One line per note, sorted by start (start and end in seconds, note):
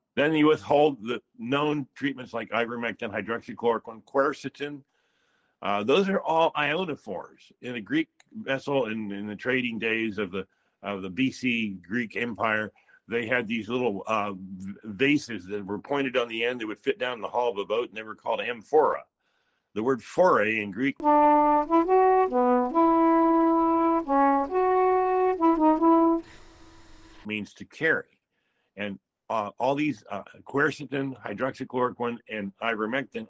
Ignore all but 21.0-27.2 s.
21.00 21.65 D4
21.66 21.84 E4
21.84 22.28 F#4
22.28 22.71 B3
22.71 24.01 E4
24.03 24.47 C#4
24.48 25.35 F#4
25.36 25.57 E4
25.57 25.78 D#4
25.78 26.22 E4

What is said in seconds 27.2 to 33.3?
means to carry, and uh, all these uh, quercetin, hydroxychloroquine, and ivermectin